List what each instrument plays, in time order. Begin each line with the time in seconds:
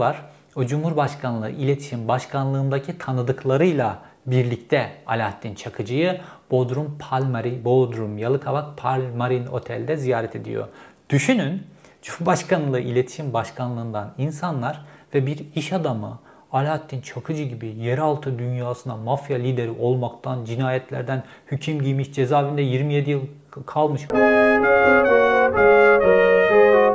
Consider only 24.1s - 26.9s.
24.10 tuba C4, trombone G#4, horn D#5, trumpet G#5
24.59 tuba C#4, horn C#5, trumpet F5
24.85 tuba C4
25.03 tuba A#3, trumpet F#5
25.10 trombone F#4
25.30 horn C5
25.51 tuba G#3, trombone G#4, horn C#5, trumpet F5
25.99 tuba F#3, trombone A#4, trumpet D#5
26.49 tuba G#3, trombone G#4, horn C5
26.73 trombone F#4